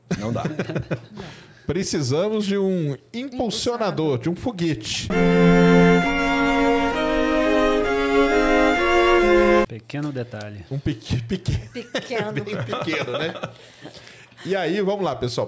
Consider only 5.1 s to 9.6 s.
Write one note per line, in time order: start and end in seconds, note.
5.10 6.01 F3
5.10 6.02 C4
5.10 6.01 A4
5.10 6.93 F5
6.02 6.90 A#3
6.02 6.93 C#4
6.02 7.40 A#4
6.90 7.81 C4
6.90 7.84 D#4
6.90 7.83 D#5
7.43 8.77 G#4
7.83 8.30 C#4
7.83 8.29 C#4
7.83 9.65 F5
8.29 8.75 C4
8.29 8.75 D#4
8.76 9.21 A#3
8.76 9.65 F4
8.76 9.21 C#5
9.21 9.65 G#3
9.21 9.65 C5